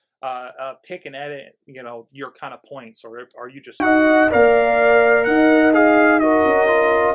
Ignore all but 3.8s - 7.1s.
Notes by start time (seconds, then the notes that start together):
3.80 D#4 F#4 D#5 F#5
4.30 A#3 A#4 D5 F5
5.24 D#4 D#5 F#5
5.73 G#4 F5
6.19 F#4 A#4 D#5
6.44 C#4
6.67 F4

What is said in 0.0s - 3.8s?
Uh, uh, pick and edit, you know, your kind of points, or are you just